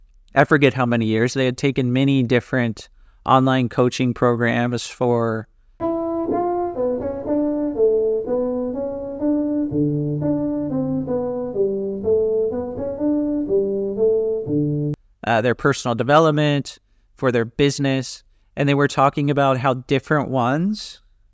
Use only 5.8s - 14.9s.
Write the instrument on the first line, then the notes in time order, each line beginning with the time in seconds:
tuba
5.80 E4
6.31 F4
6.75 B3
7.00 C#4
7.26 D4
7.75 A3
8.26 B3
8.73 C#4
9.19 D4
9.71 D3
10.21 D4
10.69 C4
11.07 B3
11.54 G3
12.03 A3
12.51 B3
12.77 C#4
12.98 D4
13.47 G3
13.96 A3
14.46 D3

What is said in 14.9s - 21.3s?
uh, their personal development, for their business. And they were talking about how different ones